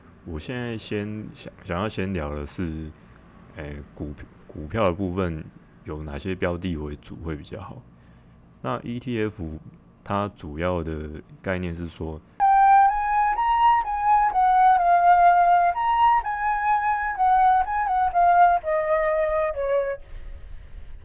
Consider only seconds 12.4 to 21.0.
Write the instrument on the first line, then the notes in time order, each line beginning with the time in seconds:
flute
12.40 G5
12.87 G#5
13.35 A#5
13.84 G#5
14.31 F#5
14.78 F5
15.74 A#5
16.23 G#5
17.16 F#5
17.65 G#5
17.87 F#5
18.13 F5
18.63 D#5
19.53 C#5